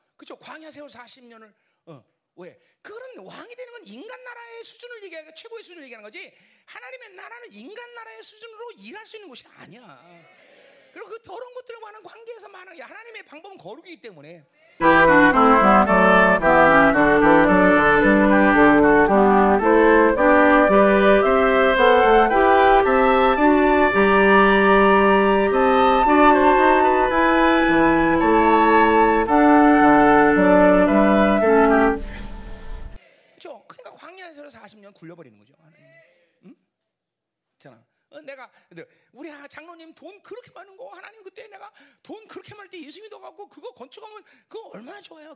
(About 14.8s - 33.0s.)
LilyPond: <<
  \new Staff \with { instrumentName = "flute" } { \time 4/4 \tempo 4 = 112 b'4 c''4 d''4 e''4 | a'4 d''4 b'4 a'4 | g'4 c''4 d''2 | e''4 fis''4 g''4 a''4~ |
a''4 ais''2. | a''2. gis''4~ | gis''4 a''2 fis''4~ | fis''4 d''4 e''2 | }
  \new Staff \with { instrumentName = "oboe" } { \time 4/4 g'8 fis'8 e'4 a'4 g'4 | fis'8 g'8 a'4. g'4 fis'8 | d'4 a'4 g'4 b'4 | c''2 b'4 e''4 |
d''1 | dis''4 d''8 c''4 b'4.~ | b'4 cis''2 a'4~ | a'2 b'4 a'8 g'8 | }
  \new Staff \with { instrumentName = "clarinet" } { \time 4/4 e'8 d'8 c'8 b8 a4 b8 cis'8 | d'1 | b4 e'4 d'4 g'4~ | g'4 a'4 g'2 |
fis'4 g'2.~ | g'4 fis'2 e'4~ | e'2. d'4~ | d'2. cis'4 | }
  \new Staff \with { instrumentName = "bassoon" } { \time 4/4 e4 a8 g8 fis4 e4 | d8 e8 fis8 d8 g4 d4 | g4 a4 b4 g4 | c'4 b8 a8 e'4 c'4 |
d'4 g2. | c'4 d'4 dis'4 e'4 | e4 a2 d'4 | d4 fis4 g4 a4 | }
>>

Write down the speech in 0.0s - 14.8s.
그죠 광야 세월 40년을 어, 왜? 그런 왕이 되는 건 인간 나라의 수준을 얘기하는 최고의 수준을 얘기하는 거지. 하나님의 나라는 인간 나라의 수준으로 일할 수 있는 곳이 아니야. 그리고 그 더러운 것들과 하는 관계에서 게 하나님의 방법은 거룩이기 때문에.